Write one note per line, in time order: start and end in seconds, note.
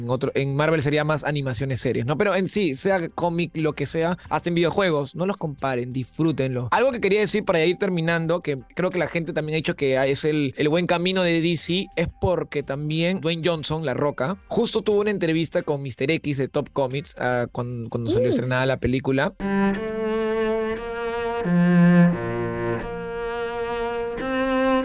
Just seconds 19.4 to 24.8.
19.40 19.74 G3
19.75 20.77 A3
20.77 21.44 A#3
21.44 22.11 F3
22.11 22.80 A#2
22.80 24.17 A#3
24.20 24.84 C4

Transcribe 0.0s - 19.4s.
En, otro, en Marvel sería más animaciones series, ¿no? Pero en sí, sea cómic, lo que sea, hasta en videojuegos, no los comparen, disfrútenlo. Algo que quería decir para ir terminando, que creo que la gente también ha dicho que es el, el buen camino de DC, es porque también Dwayne Johnson, La Roca, justo tuvo una entrevista con Mr. X de Top Comics ah, cuando, cuando salió estrenada la película.